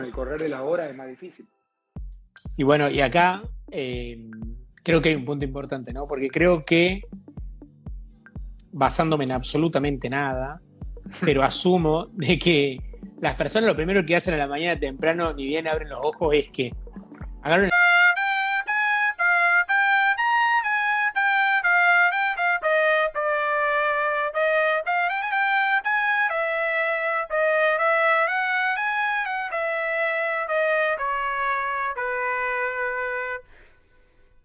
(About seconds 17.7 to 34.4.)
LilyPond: \new Staff \with { instrumentName = "trumpet" } { \time 4/4 \tempo 4 = 122 f''4 g''4 gis''4 f''4 | g''4 ais''4 gis''4 g''4 | f''4 g''8 f''8 dis''4 d''4~ | d''4. dis''4 f''8 g''16 gis''16 g''8~ |
g''8 gis''4 e''2 dis''8~ | dis''8 e''4 fis''4 gis''4 fis''8 | e''2 dis''4 cis''4~ | cis''4 b'2. | }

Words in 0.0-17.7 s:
el correr de la hora es más difícil. Y bueno, y acá eh, creo que hay un punto importante, ¿no? Porque creo que, basándome en absolutamente nada, pero asumo de que las personas lo primero que hacen a la mañana temprano, ni bien abren los ojos, es que agarran